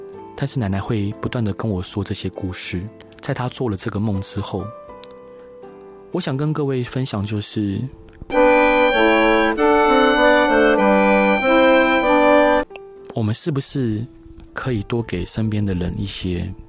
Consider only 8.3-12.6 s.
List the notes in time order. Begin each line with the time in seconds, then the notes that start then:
8.30 B3 D4 B4 G5
8.91 A3 E4 C#5
9.56 D4 A4 F#5
9.87 C4
10.15 B3 D5
10.48 A3 C5
10.76 G3 B4 G5
11.40 C4 E4 C5
12.00 B3 D4 D5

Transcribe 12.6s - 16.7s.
我们是不是可以多给身边的人一些